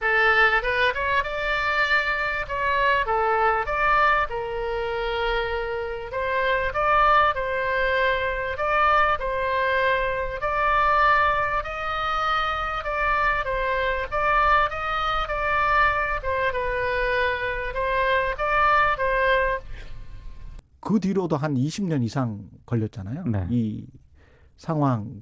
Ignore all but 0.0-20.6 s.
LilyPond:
\new Staff \with { instrumentName = "oboe" } { \time 4/4 \tempo 4 = 98 a'4 b'8 cis''8 d''2 | cis''4 a'4 d''4 ais'4~ | ais'2 c''4 d''4 | c''2 d''4 c''4~ |
c''4 d''2 dis''4~ | dis''4 d''4 c''4 d''4 | dis''4 d''4. c''8 b'4~ | b'4 c''4 d''4 c''4 | }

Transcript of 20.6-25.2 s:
그 뒤로도 한 20년 이상 걸렸잖아요. 네. 이 상황.